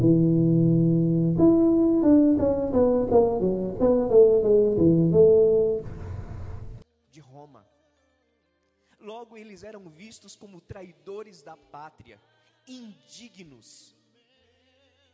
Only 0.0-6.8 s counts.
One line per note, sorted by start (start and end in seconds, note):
0.00 1.36 E3
1.38 2.02 E4
2.02 2.36 D4
2.38 2.72 C#4
2.73 3.07 B3
3.11 3.40 A#3
3.40 3.74 F#3
3.80 4.10 B3
4.10 4.43 A3
4.43 4.77 G#3
4.77 5.11 E3
5.12 5.80 A3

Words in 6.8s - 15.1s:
de Roma. Logo, eles eram vistos como traidores da pátria, indignos